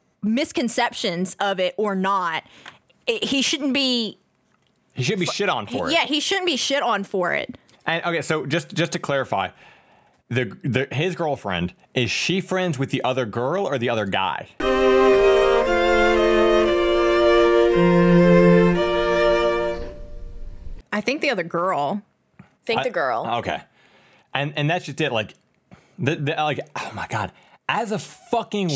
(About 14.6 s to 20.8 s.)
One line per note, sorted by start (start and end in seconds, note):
14.60 15.13 C4
14.60 15.64 G4
14.60 17.19 C5
14.60 15.63 D#5
15.14 15.65 A#3
15.65 16.68 A3
15.65 19.79 F4
15.65 16.16 F5
16.16 16.65 D#5
16.65 17.73 A#3
16.65 17.68 D5
17.19 18.22 A#4
17.71 18.77 F3
17.71 18.74 C5
18.22 18.73 A4
18.73 19.81 A#3
18.73 19.77 A#4
18.73 19.78 D5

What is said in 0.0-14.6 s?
misconceptions of it or not, it, he shouldn't be. He should be shit on for it. Yeah, he shouldn't be shit on for it. And okay, so just just to clarify, the, the his girlfriend is she friends with the other girl or the other guy?